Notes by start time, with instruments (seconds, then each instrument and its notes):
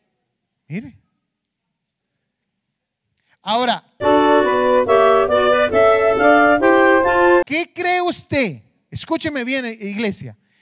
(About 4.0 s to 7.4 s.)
4.00 tuba D4, clarinet F#4 D5, saxophone A4
4.43 tuba B3, saxophone B4
4.86 tuba A#3, clarinet G4 E5, saxophone C#5
5.27 tuba B3, clarinet F#4 D5, saxophone D5
5.50 clarinet B4
5.71 tuba C#4, clarinet A4 E5, saxophone E5
6.17 tuba D4, saxophone D5, clarinet F5
6.59 tuba E4, clarinet G4 G5, saxophone C5
7.04 clarinet F4 A5, tuba F4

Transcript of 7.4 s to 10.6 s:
¿qué cree usted? Escúcheme bien, iglesia.